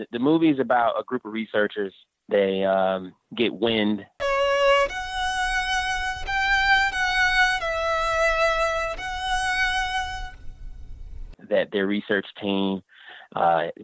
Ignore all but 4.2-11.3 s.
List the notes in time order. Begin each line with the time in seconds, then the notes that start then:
4.20 C#5
4.88 F#5
6.26 G5
6.92 F#5
7.60 E5
8.97 F#5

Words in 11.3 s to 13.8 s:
that their research team uh,